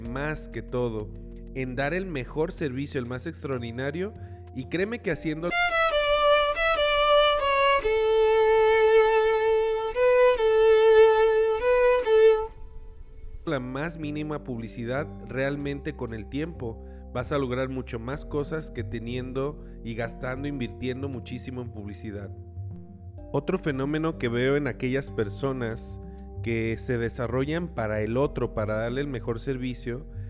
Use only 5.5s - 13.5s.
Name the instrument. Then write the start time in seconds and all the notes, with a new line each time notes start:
violin
5.50 F5
5.70 E5
5.91 D5
6.55 E5
6.76 D5
7.39 C#5
7.83 A4
9.94 B4
10.36 A4
11.60 B4
12.05 A4